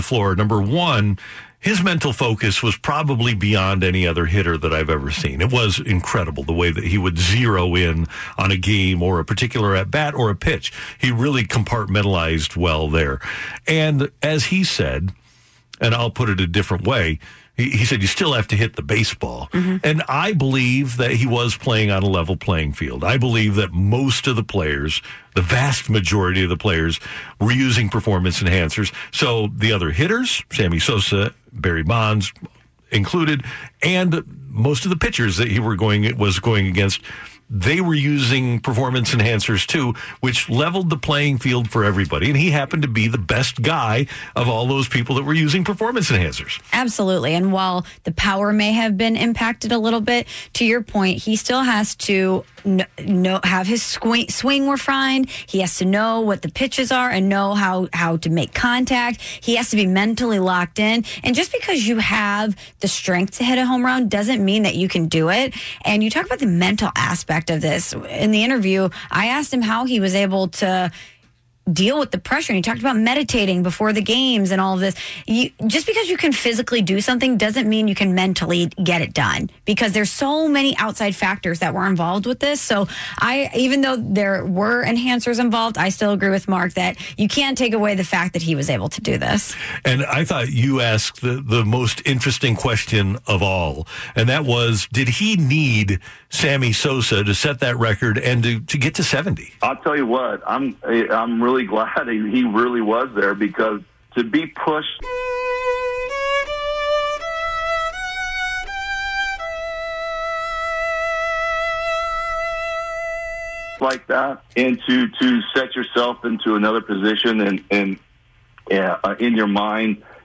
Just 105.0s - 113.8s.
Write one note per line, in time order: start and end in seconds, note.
105.03 106.08 B4
106.08 106.45 C#5
106.46 107.19 D5
107.20 107.92 E5
107.92 108.65 F#5
108.67 109.38 G5
109.38 113.77 E5